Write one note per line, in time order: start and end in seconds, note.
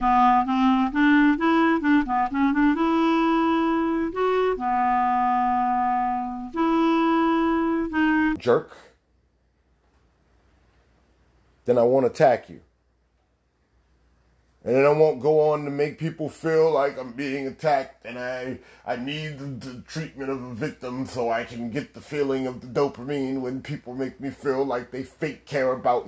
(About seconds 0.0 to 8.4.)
0.00 0.45 B3
0.45 0.91 C4
0.92 1.37 D4
1.37 1.80 E4
1.80 2.03 D4
2.05 2.28 B3
2.30 2.52 C#4
2.52 2.74 D4
2.74 4.12 E4
4.12 4.57 F#4
4.57 6.51 B3
6.53 7.89 E4
7.89 8.35 D#4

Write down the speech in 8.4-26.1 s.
jerk, then I won't attack you. And then I won't go on to make people feel like I'm being attacked and I, I need the, the, treatment of a victim so I can get the feeling of the dopamine when people make me feel like they fake care about